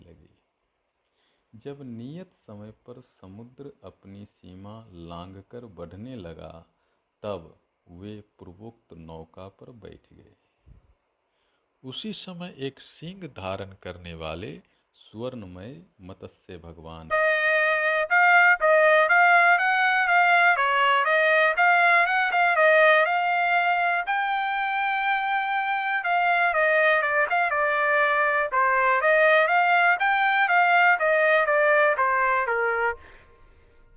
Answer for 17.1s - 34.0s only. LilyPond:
\new Staff \with { instrumentName = "trumpet" } { \time 4/4 \tempo 4 = 121 dis''2 f''4 dis''4 | f''4 fis''4 f''4 cis''4 | dis''4 f''4 fis''8 f''8 dis''4 | f''2 g''2~ |
g''2 f''4 dis''4 | d''8 f''8 d''2 c''4 | dis''4 f''4 g''4 f''4 | dis''4 d''4 c''4 ais'4 | }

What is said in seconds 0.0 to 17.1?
लगे। जब नियत समय पर समुद्र अपनी सीमा लांघकर बढ़ने लगा तब वे पूर्वोक्त नौका पर बैठ गए। उसी समय एक सिंह धारण करने वाले स्वर्णमय मत्स्य भगवान